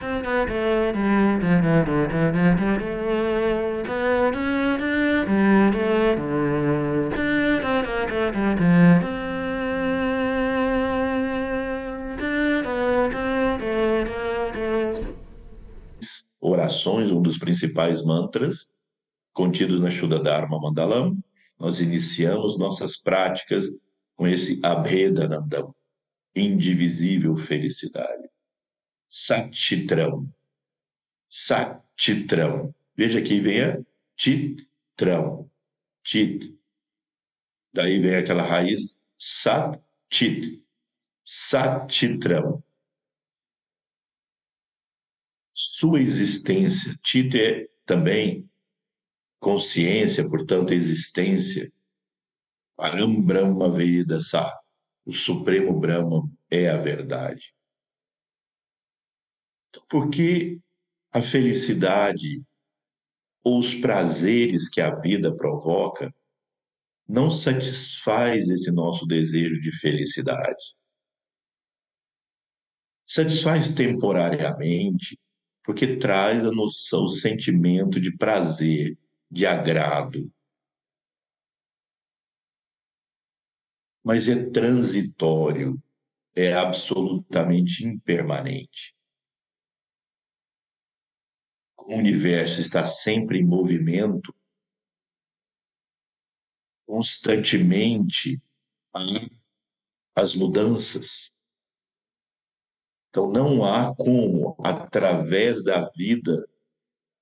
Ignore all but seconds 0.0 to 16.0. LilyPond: \new Staff \with { instrumentName = "cello" } { \time 4/4 \tempo 4 = 128 c'8 b8 a4 g4 f8 e8 | d8 e8 f8 g8 a2~ | a16 b4 cis'4 d'4 g8.~ | g16 a4 d2 d'8.~ |
d'16 c'8 ais8 a8 g8 f4 c'8.~ | c'1~ | c'2 d'4 b4 | c'4 a4 ais4 a4 | }